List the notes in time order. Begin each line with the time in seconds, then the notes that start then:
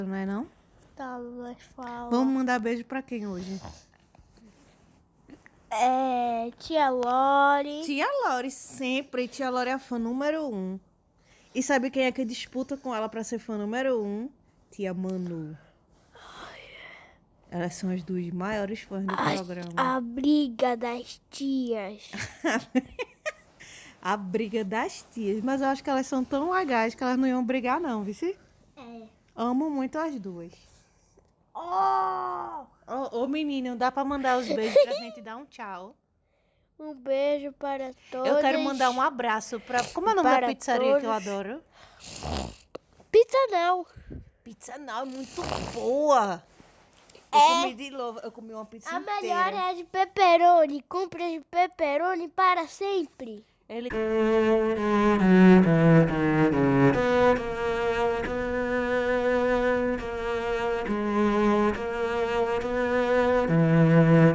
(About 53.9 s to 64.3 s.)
53.92 A3
54.76 G#3
55.20 F#3
55.64 E3
56.09 D#3
56.52 C#3
56.94 B3
57.37 A#3
58.26 B3
59.98 A#3
60.87 G#3
61.74 A#3
62.61 B3
63.48 E3